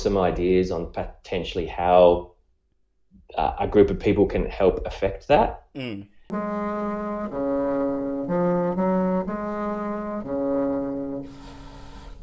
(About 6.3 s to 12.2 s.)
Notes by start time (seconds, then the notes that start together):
6.30 G#3
7.30 C#3
8.27 F3
8.75 F#3
9.26 G#3
10.23 C#3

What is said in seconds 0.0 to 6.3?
some ideas on potentially how uh, a group of people can help affect that, Mm.